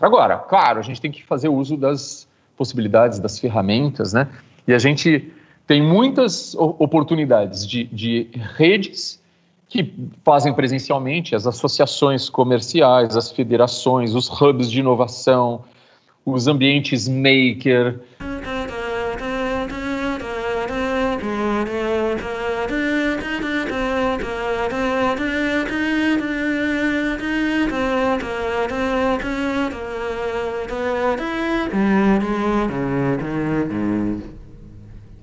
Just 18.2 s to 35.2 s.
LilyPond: \new Staff \with { instrumentName = "cello" } { \time 4/4 \tempo 4 = 120 cis'8 c'8 ais4 c'4 cis'4 | ais4 c'4 gis4 a4 | ais4 d'4 dis'8 d'8 c'4 | ais4 c'4 d'4 dis'4 |
d'2 dis'4 c'4 | ais4 c'4 cis'4 ais4~ | ais4 b4 e'4 g4 | gis4 cis4 dis4 gis,4 | }